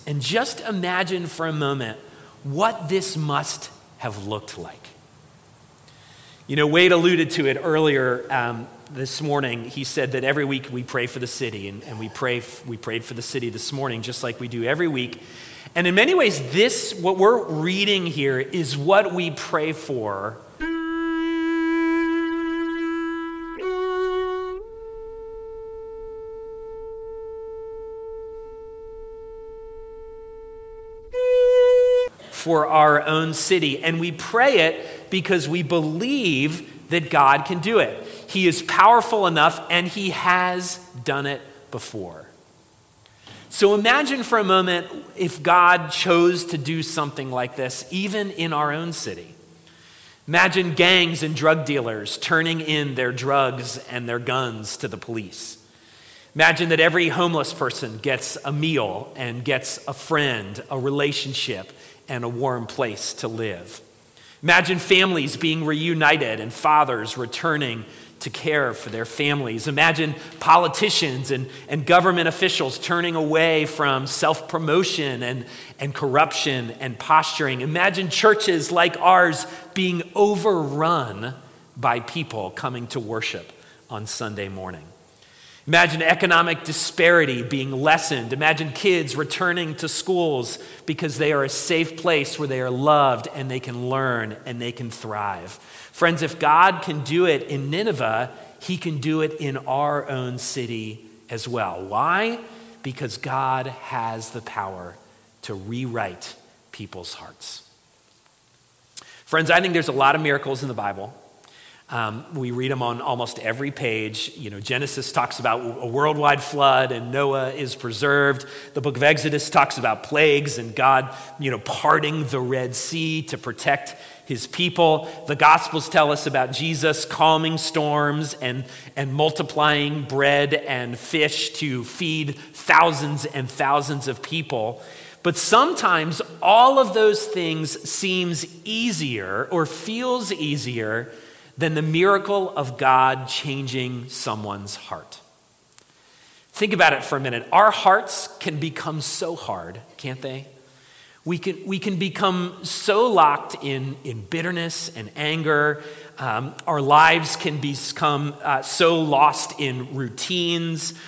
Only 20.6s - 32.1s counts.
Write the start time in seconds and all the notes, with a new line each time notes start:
20.60 E4
23.61 F#4
24.58 A4
31.13 B4